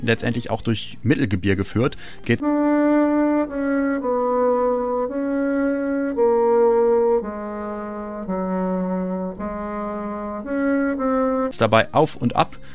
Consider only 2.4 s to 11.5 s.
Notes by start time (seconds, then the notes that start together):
2.40 D4
3.48 C#4
4.01 B3
5.08 C#4
6.15 A#3
7.21 G#3
8.26 F#3
9.38 G#3
10.43 C#4
10.97 C4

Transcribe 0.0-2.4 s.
letztendlich auch durch Mittelgebirge führt, geht